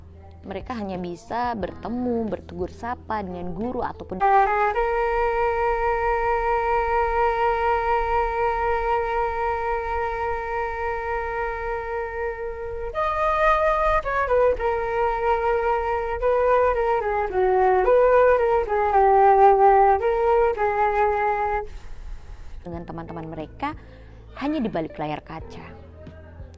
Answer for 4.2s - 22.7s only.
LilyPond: \new Staff \with { instrumentName = "flute" } { \time 4/4 \tempo 4 = 110 g'8 gis'8 ais'2.~ | ais'1~ | ais'1~ | ais'1 |
dis''2 cis''8 b'8 ais'4~ | ais'2 b'4 ais'8 gis'8 | fis'4 b'4 ais'8 gis'8 g'4~ | g'4 ais'4 gis'2 | }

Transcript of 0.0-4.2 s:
Mereka hanya bisa bertemu, bertegur sapa dengan guru ataupun